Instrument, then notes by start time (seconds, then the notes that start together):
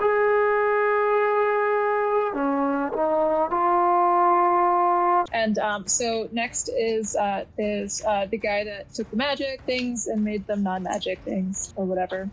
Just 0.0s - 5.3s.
trombone
0.00 G#4
2.33 C#4
2.93 D#4
3.50 F4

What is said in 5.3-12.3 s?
And um, so next is uh, is uh, the guy that took the magic things and made them non-magic things or whatever.